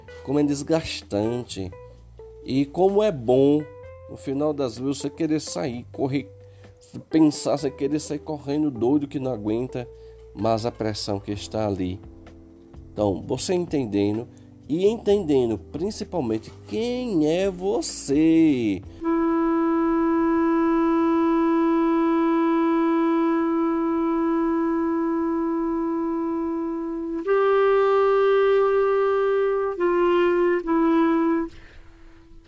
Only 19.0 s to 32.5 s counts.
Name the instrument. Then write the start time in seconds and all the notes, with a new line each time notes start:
clarinet
19.00 E4
27.25 G4
29.76 F4
30.63 E4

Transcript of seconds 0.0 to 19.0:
como é desgastante e como é bom no final das vezes você querer sair, correr, pensar, você querer sair correndo doido que não aguenta mais a pressão que está ali. Então, você entendendo e entendendo principalmente quem é você,